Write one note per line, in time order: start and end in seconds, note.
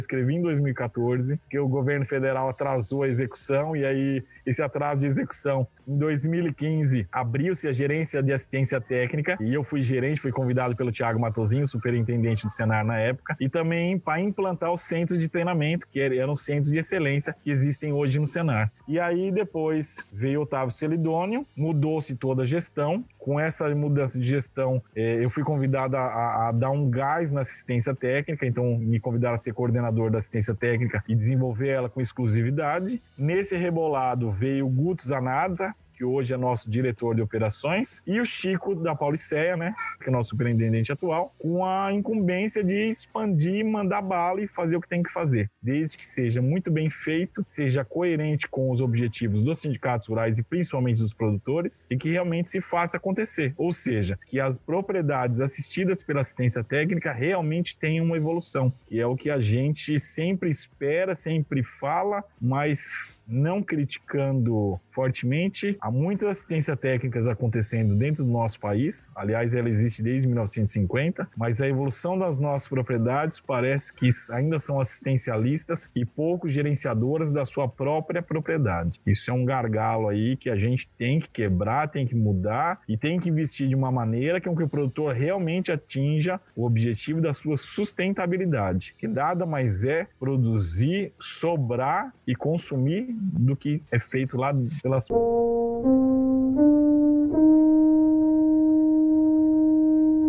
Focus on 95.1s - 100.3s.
95.10 95.83 A#3
95.83 96.55 C4
96.55 97.30 D4
97.33 100.29 D#4